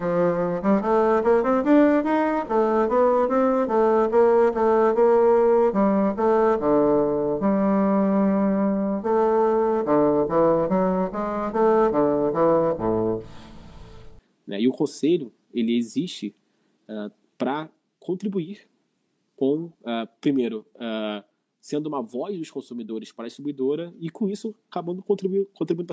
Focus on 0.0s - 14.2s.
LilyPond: \new Staff \with { instrumentName = "bassoon" } { \time 4/4 \tempo 4 = 146 f4. g8 a4 ais8 c'8 | d'4 dis'4 a4 b4 | c'4 a4 ais4 a4 | ais2 g4 a4 |
d2 g2~ | g2 a2 | d4 e4 fis4 gis4 | a4 d4 e4 a,4 | }